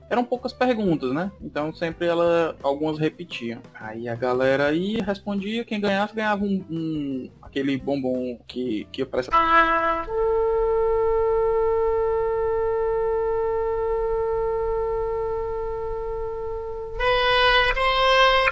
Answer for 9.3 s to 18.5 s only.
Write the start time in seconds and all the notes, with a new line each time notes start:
9.31 E4
10.07 A4
16.98 B4
17.75 C5